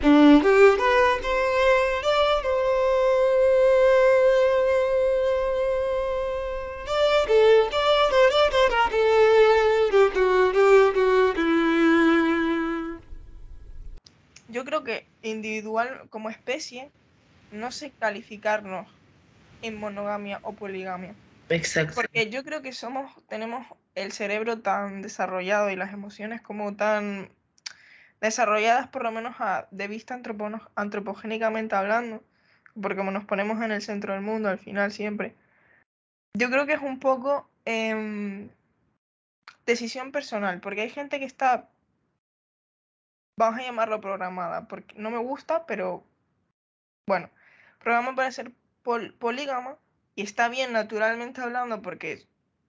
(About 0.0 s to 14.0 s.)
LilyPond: \new Staff \with { instrumentName = "violin" } { \time 4/4 \tempo 4 = 148 d'4 g'4 b'4 c''4~ | c''4 d''4 c''2~ | c''1~ | c''1~ |
c''4 d''4 a'4 d''4 | c''8 d''8 c''8 ais'8 a'2~ | a'8 g'8 fis'4 g'4 fis'4 | e'1 | }